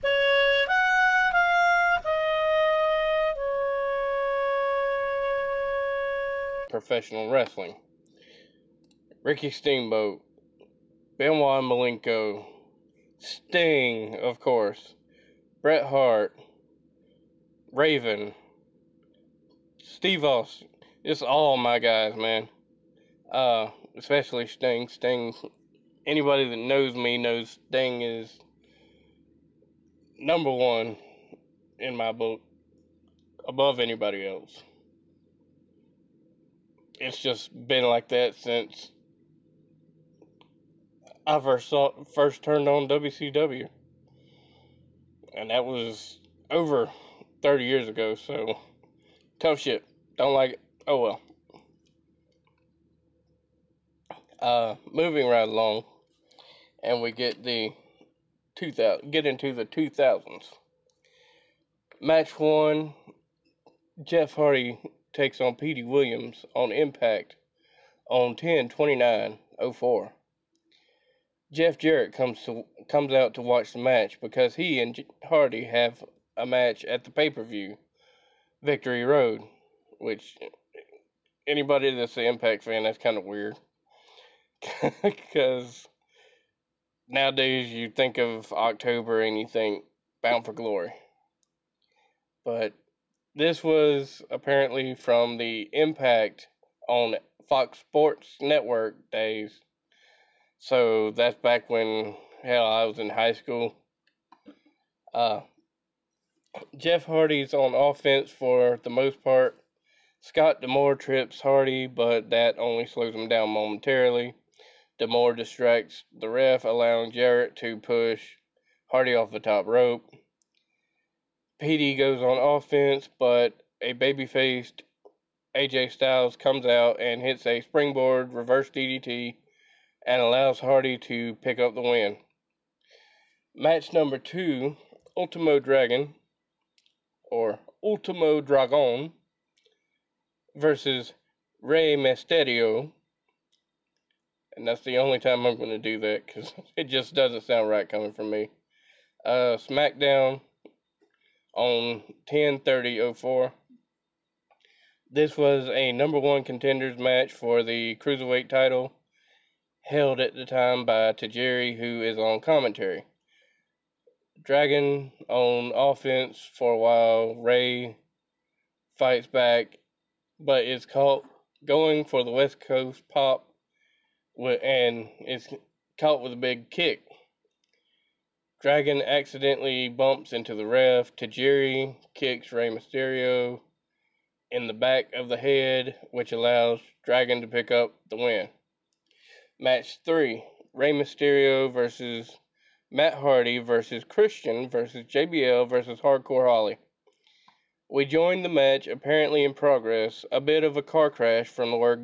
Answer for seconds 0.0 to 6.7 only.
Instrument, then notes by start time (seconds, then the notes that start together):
clarinet
0.03 C#5
0.67 F#5
1.32 F5
2.03 D#5
3.35 C#5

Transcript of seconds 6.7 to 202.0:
professional wrestling. Ricky Steamboat, Benoit Malenko, Sting, of course, Bret Hart, Raven, Steve Austin. It's all my guys, man. Uh, especially Sting. Sting. Anybody that knows me knows Sting is number one in my book, above anybody else. It's just been like that since I first saw first turned on WCW, and that was over thirty years ago. So tough shit. Don't like it. Oh well. Uh, moving right along, and we get the two thousand. Get into the two thousands. Match one. Jeff Hardy takes on Petey Williams on Impact on 10 29 04. Jeff Jarrett comes to comes out to watch the match because he and Hardy have a match at the pay per view, Victory Road, which anybody that's an Impact fan that's kind of weird because nowadays you think of October and you think Bound for Glory, but this was apparently from the Impact on Fox Sports Network days so that's back when, hell, I was in high school. Uh, Jeff Hardy's on offense for the most part. Scott D'Amore trips Hardy, but that only slows him down momentarily. D'Amore distracts the ref, allowing Jarrett to push Hardy off the top rope. Petey goes on offense, but a baby-faced AJ Styles comes out and hits a springboard reverse DDT and allows Hardy to pick up the win. Match number two Ultimo Dragon, or Ultimo Dragon, versus Rey Mysterio. And that's the only time I'm going to do that because it just doesn't sound right coming from me. Uh, SmackDown on 10:30:04. This was a number one contenders match for the cruiserweight title held at the time by Tajiri, who is on commentary. Dragon on offense for a while. Rey fights back, but is caught going for the West Coast pop, with, and is caught with a big kick. Dragon accidentally bumps into the ref. Tajiri kicks Rey Mysterio in the back of the head, which allows Dragon to pick up the win. Match 3 Rey Mysterio versus Matt Hardy versus Christian versus JBL versus Hardcore Holly. We joined the match apparently in progress, a bit of a car crash from the word